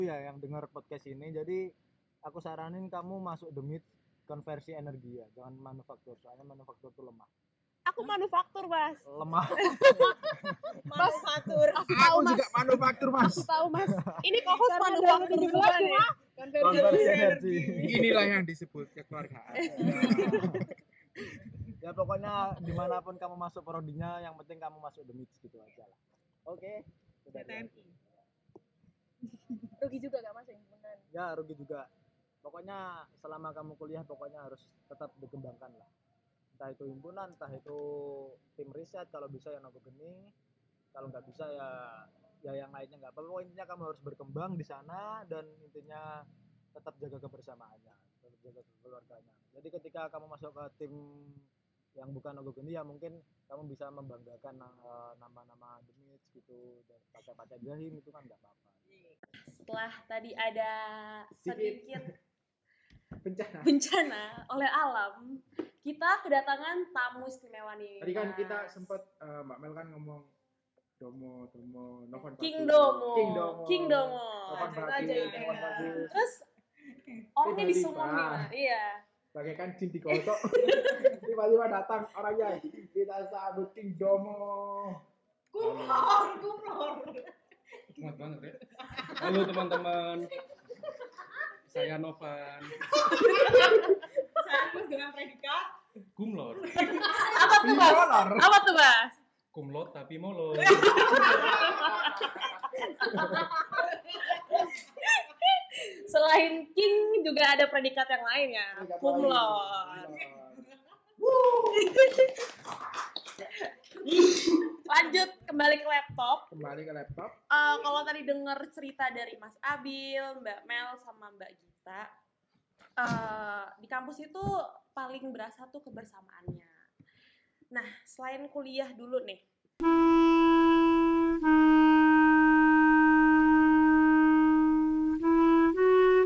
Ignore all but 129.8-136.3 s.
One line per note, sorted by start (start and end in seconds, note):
129.80 131.39 E4
131.39 135.17 D#4
135.19 135.73 E4
135.73 136.25 F#4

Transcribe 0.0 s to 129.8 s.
ya yang dengar podcast ini jadi aku saranin kamu masuk demit konversi energi ya jangan manufaktur soalnya manufaktur tuh lemah Aku manufaktur mas. lemah Manufaktur. Aku tahu mas. juga manufaktur mas. Aku tahu mas. Ini Karena manufaktur sebelah ya? konversi energi Inilah yang disebut kekeluargaan. ya pokoknya di mana pun kamu masuk prodinya yang penting kamu masuk the mix gitu aja lah. Oke Udah TNI. Rugi juga nggak masuk himpunan. ya rugi juga. Pokoknya selama kamu kuliah pokoknya harus tetap dikembangkan lah. Entah itu himpunan entah itu tim riset kalau bisa ya nogo geni kalau nggak bisa ya ya yang lainnya nggak. Apa-apa intinya kamu harus berkembang di sana dan intinya tetap jaga kebersamaannya tetap jaga keluarganya. Jadi ketika kamu masuk ke tim yang bukan nogo geni ya mungkin kamu bisa membanggakan eh, nama-nama demits gitu dan pacar-pacar jahim itu kan nggak apa-apa Setelah tadi ada sedikit Bencana. bencana oleh alam, kita kedatangan tamu istimewa nih. Tadi kan kita sempat eh, Mbak Mel kan ngomong Domo, Domo, Novan King. Domo. King Domo. King Domo. Novan Bagus, Bagus. Terus orangnya disumum nih. Iya. Bagaikan jin digosok. Tiba-tiba datang orangnya. Kita sambut King Domo. Kumlor, kumlor. Semangat banget ya. Halo teman-teman. Saya Novan, Saya terus dengan predikat. kumlot. Apa tuh, Mas? Apa tuh, Mas? Kumlot tapi molor. Selain King juga ada predikat yang lain ya. Kumlot. Lanjut kembali ke laptop. Kembali ke laptop. Eh, kalau tadi dengar cerita dari Mas Abil, Mbak Mel, sama Mbak Gita, eh, di kampus itu paling berasa tuh kebersamaannya. Nah, selain kuliah dulu nih,